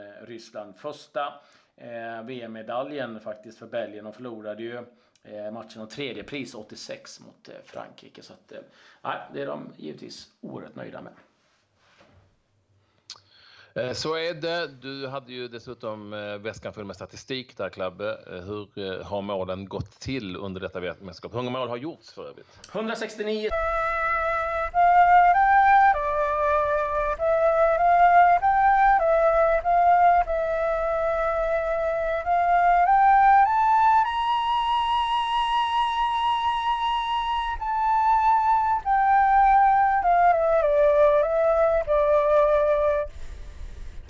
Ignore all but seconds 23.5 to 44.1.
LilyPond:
\new Staff \with { instrumentName = "flute" } { \time 4/4 \tempo 4 = 98 e''2 f''4 g''4 | d''2 e''4 f''4 | g''4 e''4 f''4 e''4~ | e''2~ e''16 f''4 g''8.~ |
g''16 a''4 ais''2~ ais''8.~ | ais''2. a''4~ | a''4 g''2 f''8 e''8 | d''4 e''4 d''2 | }